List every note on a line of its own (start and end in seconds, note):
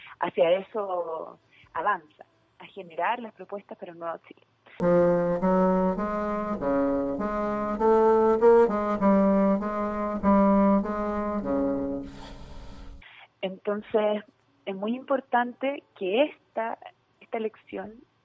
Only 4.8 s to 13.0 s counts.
4.80 5.40 F3
5.40 5.96 F#3
5.96 6.56 G#3
6.60 7.18 C#3
7.18 7.78 G#3
7.78 8.38 A3
8.40 8.68 A#3
8.68 8.98 G#3
8.99 9.59 G3
9.59 10.19 G#3
10.22 10.82 G3
10.82 11.41 G#3
11.41 12.01 C#3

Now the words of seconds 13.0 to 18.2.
Entonces, es muy importante que esta, esta elección,